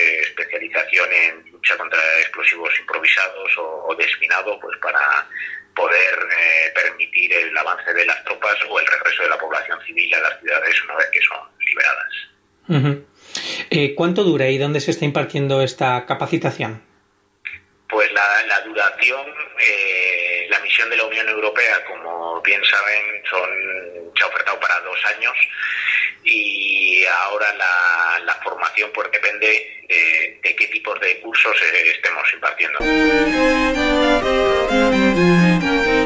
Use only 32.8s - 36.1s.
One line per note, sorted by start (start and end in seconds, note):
32.80 33.73 D#4
32.80 33.07 D#4
32.80 33.28 A#4
32.80 33.25 G5
33.07 33.30 D4
33.25 33.71 G#5
33.32 33.75 C4
33.32 33.76 C5
33.73 34.22 B3
33.73 34.19 D4
33.73 34.23 D5
33.73 33.97 G5
34.01 34.22 F5
34.19 34.45 C4
34.19 34.66 G4
34.19 35.61 C5
34.19 34.68 D#5
34.47 34.69 A#3
34.68 34.92 G#3
34.68 35.14 C4
34.68 34.91 F5
34.91 35.15 G3
34.91 35.14 G5
35.14 35.61 F3
35.14 35.38 F4
35.14 35.59 G#5
35.39 35.60 D#4
35.59 35.85 A#3
35.59 35.83 C#4
35.59 36.05 A#4
35.59 36.05 G5
35.85 36.05 C4
35.85 36.05 D#4